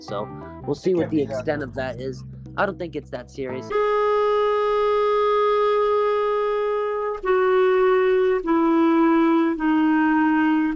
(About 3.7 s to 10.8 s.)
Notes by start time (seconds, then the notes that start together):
3.70 G#4
7.23 F#4
8.43 E4
9.56 D#4